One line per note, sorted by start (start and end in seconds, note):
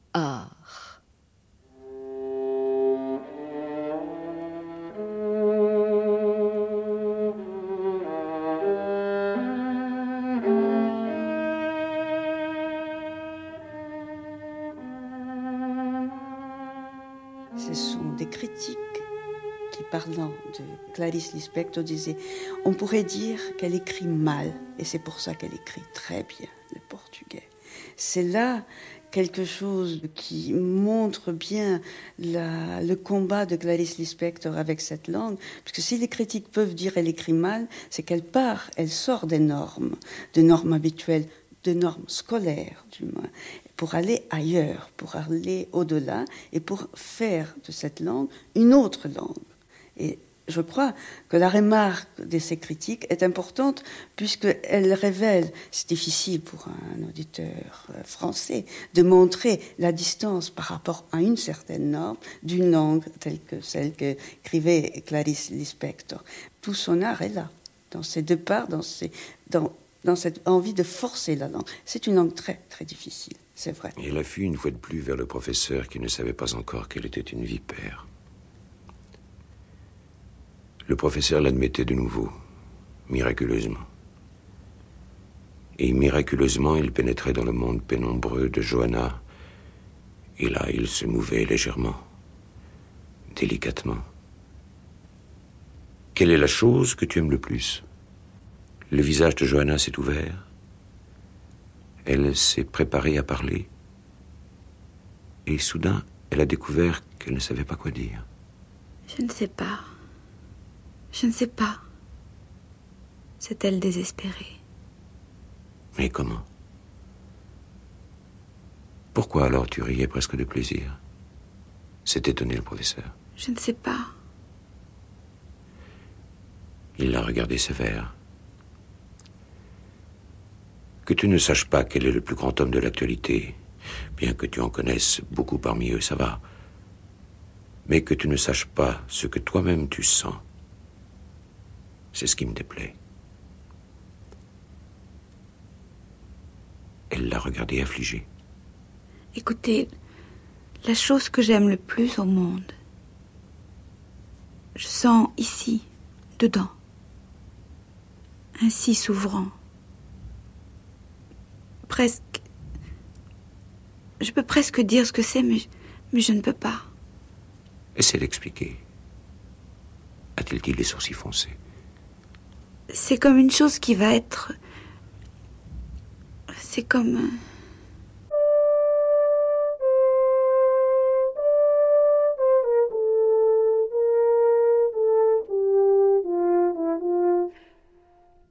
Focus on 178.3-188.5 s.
178.30 179.80 D5
179.80 181.34 C5
181.35 182.37 D5
182.37 182.63 C5
182.63 182.89 A#4
182.91 183.91 A4
183.91 184.93 A#4
184.93 185.44 A4
185.48 186.23 G4
186.23 186.74 F4
186.74 186.99 E4
186.99 187.51 F4